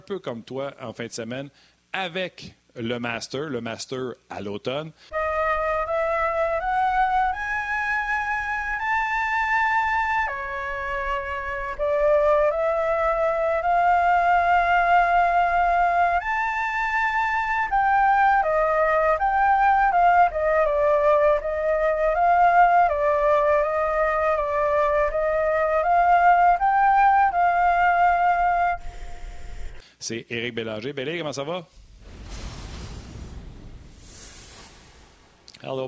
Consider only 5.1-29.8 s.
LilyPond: \new Staff \with { instrumentName = "flute" } { \time 4/4 \tempo 4 = 81 dis''4 e''4 fis''4 gis''4~ | gis''4 a''2 cis''4~ | cis''4 d''4 e''4. f''8~ | f''2. a''4~ |
a''4 g''4 dis''4 g''4 | f''8 dis''8 d''4 dis''4 f''4 | d''4 dis''4 d''4 dis''4 | f''4 g''4 f''2 | }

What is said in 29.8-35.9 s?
C'est Éric Bélanger. Bélanger, comment ça va? Hello,